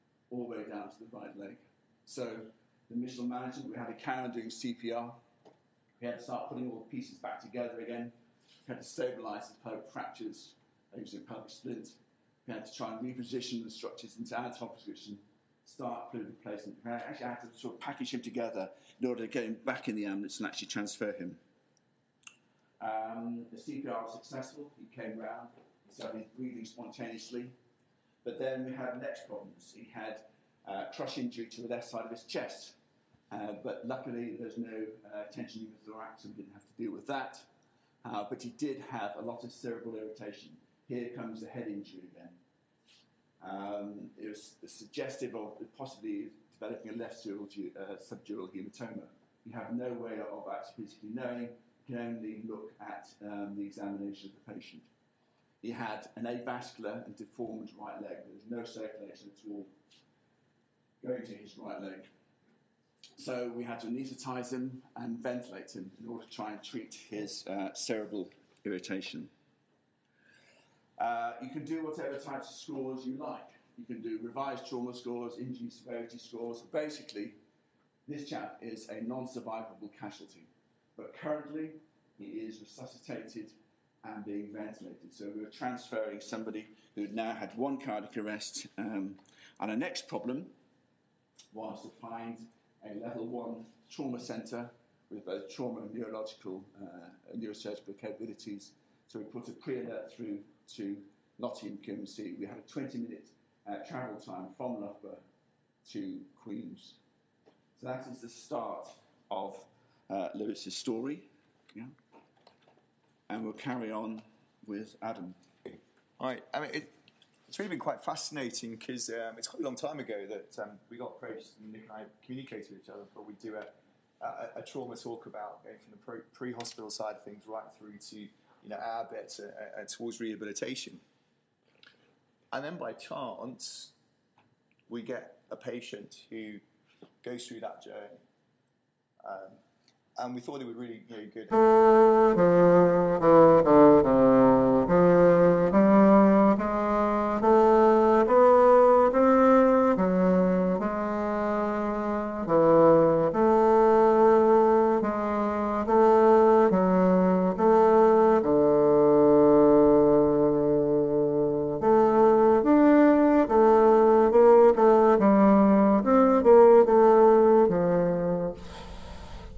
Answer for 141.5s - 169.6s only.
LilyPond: \new Staff \with { instrumentName = "bassoon" } { \time 4/4 \tempo 4 = 71 a4 f4 e8 d8 c4 | f4 g4 gis4 a4 | b4 c'4 fis4 gis4~ | gis4 e4 a2 |
gis4 a4 fis4 a4 | d1 | a4 d'4 a4 ais8 a8 | g4 c'8 ais8 a4 f4 | }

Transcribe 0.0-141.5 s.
all the way down to the right leg. So the missional management, we had a on doing CPR. We had to start putting all the pieces back together again. We had to stabilize the pelvic fractures using pelvic splint. We had to try and reposition the structures into anatomical position, start fluid replacement. We actually had to sort of package him together in order to get him back in the ambulance and actually transfer him. Um, the CPR was successful. He came round. He started breathing spontaneously. But then we had next problems. He had uh, crush injury to the left side of his chest. Uh, but luckily, there's no uh, tension thorax, so we didn't have to deal with that. Uh, but he did have a lot of cerebral irritation. Here comes the head injury then. Um, it was suggestive of possibly developing a left subdural, uh, hematoma. You have no way of actually physically knowing. You can only look at um, the examination of the patient. He had an avascular and deformed right leg. There's no circulation at all going to his right leg. So we had to anaesthetize him and ventilate him in order to try and treat his uh, cerebral irritation. Uh, you can do whatever types of scores you like. You can do revised trauma scores, injury severity scores. Basically, this chap is a non survivable casualty. But currently, he is resuscitated and being ventilated. So we are transferring somebody who now had one cardiac arrest. Um, and our next problem was to find a level one trauma centre with both trauma and neurological, uh, neurosurgical capabilities. So we put a pre alert through to Nottingham QMC. We had a 20 minute uh, travel time from Loughborough to Queens. So that is the start of uh, Lewis's story. Yeah? And we'll carry on with Adam. All right. I mean, it, it's really been quite fascinating because um, it's quite a long time ago that um, we got approached and Nick and I communicated with each other, but we do a, a, a trauma talk about going from the pre hospital side of things right through to you know, our bit uh, uh, towards rehabilitation. And then by chance, we get a patient who goes through that journey. Um, and we thought it would really you know, good.